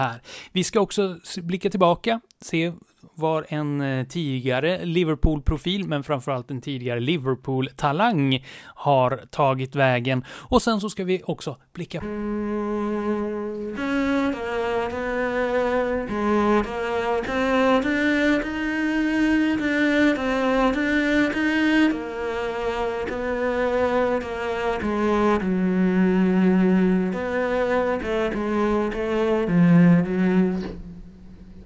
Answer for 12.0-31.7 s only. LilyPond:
\new Staff \with { instrumentName = "cello" } { \time 4/4 \tempo 4 = 103 gis2. cis'4 | ais4 b2 gis4 | ais4 c'4 d'4 dis'4~ | dis'4 d'4 c'4 d'4 |
dis'4 ais2 b4~ | b4 ais4 gis4 fis4~ | fis2 b4. a8 | gis4 a4 f4 fis4 | }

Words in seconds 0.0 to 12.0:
här. Vi ska också blicka tillbaka, se var en eh, tidigare Liverpool-profil, men framförallt en tidigare Liverpool-talang har tagit vägen. Och sen så ska vi också blicka